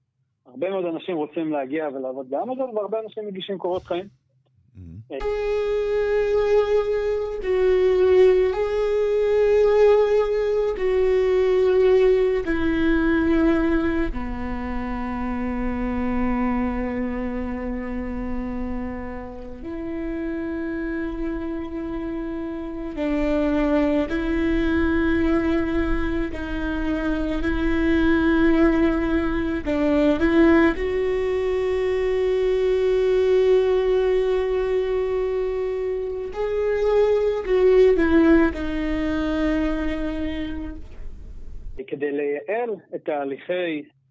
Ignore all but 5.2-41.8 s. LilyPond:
\new Staff \with { instrumentName = "viola" } { \time 4/4 \tempo 4 = 54 gis'2 fis'4 gis'4~ | gis'4 fis'4. e'4. | b1~ | b4 e'2. |
d'4 e'2 dis'4 | e'2 d'8 e'8 fis'4~ | fis'1 | gis'4 fis'8 e'8 dis'2 | }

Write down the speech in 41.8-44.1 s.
כדי לייעל את תהליכי